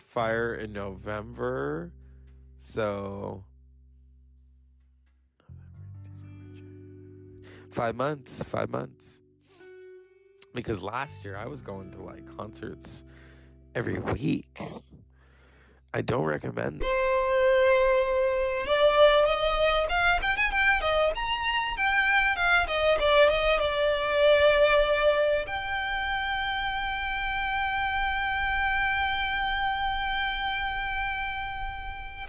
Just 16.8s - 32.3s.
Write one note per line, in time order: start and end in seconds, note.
16.82 18.66 C5
18.66 19.25 D5
19.25 19.87 D#5
19.89 20.20 F5
20.22 20.37 G5
20.37 20.51 G#5
20.51 20.80 G5
20.80 21.12 D#5
21.15 21.76 A#5
21.76 22.35 G5
22.35 22.66 F5
22.67 22.98 D#5
22.99 23.29 D5
23.29 23.60 D#5
23.60 25.45 D5
25.46 32.27 G5